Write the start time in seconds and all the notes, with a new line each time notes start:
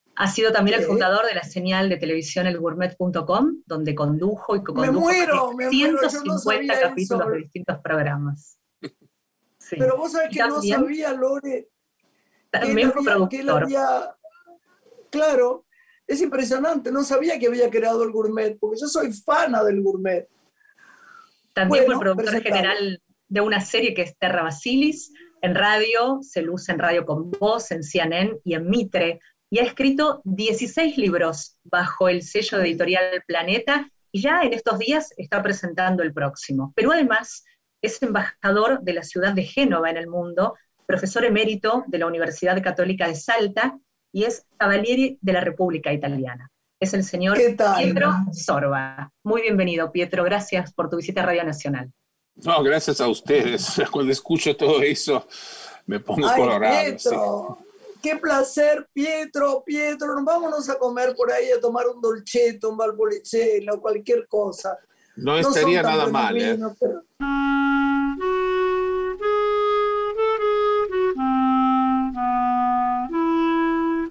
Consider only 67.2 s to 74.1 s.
67.20 C#4
68.17 F#4
69.19 G#4
70.15 A4
70.38 G#4
70.88 F#4
71.14 C4
72.12 B3
73.09 E4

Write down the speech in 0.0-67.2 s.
Ha sido también el fundador de la señal de televisión elgourmet.com, donde condujo y condujo me muero, 150 capítulos de distintos programas. Pero vos sabés que no sabía, Lore, también fue productor. claro, es impresionante, no sabía que había creado el gourmet, porque yo soy fana del gourmet. También fue productor general de una serie que es Terra Basilis, en radio, se luce en Radio con Voz, en CNN y en Mitre, y ha escrito 16 libros bajo el sello de editorial Planeta, y ya en estos días está presentando el próximo. Pero además es embajador de la ciudad de Génova en el mundo, profesor emérito de la Universidad Católica de Salta y es Cavalieri de la República Italiana. Es el señor Pietro Sorba. Muy bienvenido, Pietro. Gracias por tu visita a Radio Nacional. No, gracias a ustedes. Cuando escucho todo eso, me pongo colorado. Pietro, qué placer, Pietro, Pietro. Vámonos a comer por ahí, a tomar un dolcetto, un o cualquier cosa. No, estaría nada mal, ¿eh?